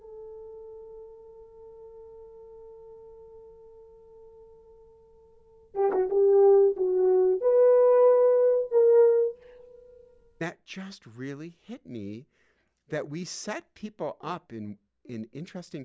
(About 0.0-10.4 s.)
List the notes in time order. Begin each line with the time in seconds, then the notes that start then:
0.00 A4
5.74 G4
5.92 F#4
6.09 G4
6.76 F#4
7.41 B4
8.71 A#4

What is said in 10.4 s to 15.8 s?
that just really hit me that we set people up in in interesting